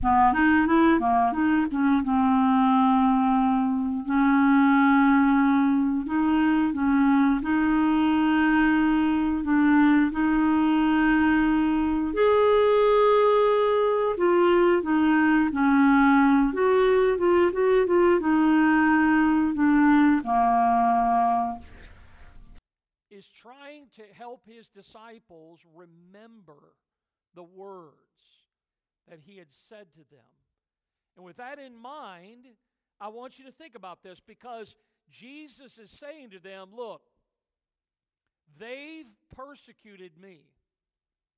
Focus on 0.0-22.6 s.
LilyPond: \new Staff \with { instrumentName = "clarinet" } { \time 4/4 \tempo 4 = 89 b8 dis'8 e'8 ais8 dis'8 cis'8 c'4~ | c'2 cis'2~ | cis'4 dis'4 cis'4 dis'4~ | dis'2 d'4 dis'4~ |
dis'2 gis'2~ | gis'4 f'4 dis'4 cis'4~ | cis'8 fis'4 f'8 fis'8 f'8 dis'4~ | dis'4 d'4 ais2 | }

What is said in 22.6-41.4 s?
is trying to help his disciples remember the words that he had said to them. And with that in mind, I want you to think about this because Jesus is saying to them, Look, they've persecuted me.